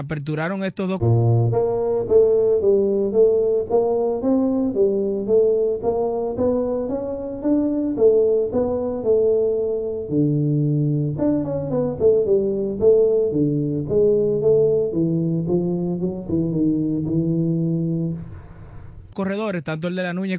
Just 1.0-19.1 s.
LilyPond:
\new Staff \with { instrumentName = "tuba" } { \time 4/4 \tempo 4 = 112 ais,4 ais4 a4 g4 | a4 ais4 c'4 g4 | a4 ais4 b4 cis'4 | d'4 a4 b4 a4~ |
a4 d2 d'8 cis'8 | b8 a8 g4 a4 d4 | gis4 a4 e4 f4 | fis8 e8 dis4 e2 | }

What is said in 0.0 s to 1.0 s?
aperturaron estos dos